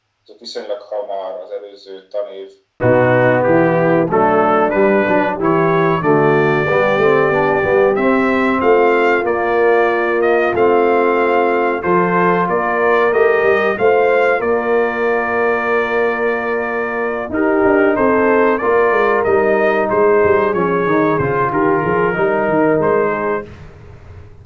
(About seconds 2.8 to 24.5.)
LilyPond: <<
  \new Staff \with { instrumentName = "trumpet" } { \time 4/4 \tempo 4 = 93 fis'4 g'4 a'4 b'4 | cis''4 d''2. | e''4 f''4 d''4. dis''8 | f''2 c''4 d''4 |
dis''4 f''4 d''2~ | d''2~ d''8 ais'4 c''8~ | c''8 d''4 dis''4 c''4 cis''8~ | cis''8 c''8 ais'2 c''4 | }
  \new Staff \with { instrumentName = "horn" } { \time 4/4 dis'4 e'4 d'2 | g'4 fis'4 g'2~ | g'4 f'2.~ | f'2 a'4 ais'4~ |
ais'4 c''4 ais'2~ | ais'2~ ais'8 g'4 a'8~ | a'8 ais'2 gis'4.~ | gis'4 g'8 gis'8 ais'4. gis'8 | }
  \new Staff \with { instrumentName = "trombone" } { \time 4/4 b2 a4 g8 d'8 | e'4 a4 b8 c'8 d'8 b8 | c'2 ais2 | c'2 f'2 |
g'4 f'2.~ | f'2~ f'8 dis'4.~ | dis'8 f'4 dis'2 cis'8 | dis'8 f'4. dis'2 | }
  \new Staff \with { instrumentName = "tuba" } { \time 4/4 b,4 e4 fis4 g8 fis8 | e4 d4 g8 a8 b8 g8 | c'4 a4 ais2 | a2 f4 ais4 |
a8 g8 a4 ais2~ | ais2~ ais8 dis'8 d'8 c'8~ | c'8 ais8 gis8 g4 gis8 g8 f8 | dis8 cis8 dis8 f8 g8 dis8 gis4 | }
>>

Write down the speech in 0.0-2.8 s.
azok viszonylag hamar az előző tanév